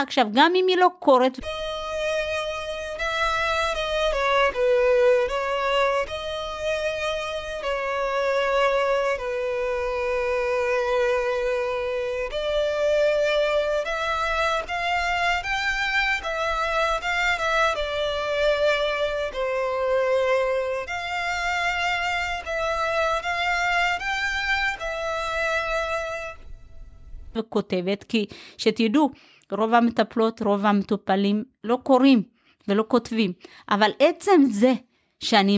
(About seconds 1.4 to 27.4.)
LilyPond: \new Staff \with { instrumentName = "violin" } { \time 4/4 \tempo 4 = 77 dis''2 e''4 dis''8 cis''8 | b'4 cis''4 dis''2 | cis''2 b'2~ | b'2 d''2 |
e''4 f''4 g''4 e''4 | f''8 e''8 d''2 c''4~ | c''4 f''2 e''4 | f''4 g''4 e''2 | }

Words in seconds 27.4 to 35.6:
וכותבת, כי שתדעו, רוב המטפלות, רוב המטופלים לא קוראים ולא כותבים, אבל עצם זה שאני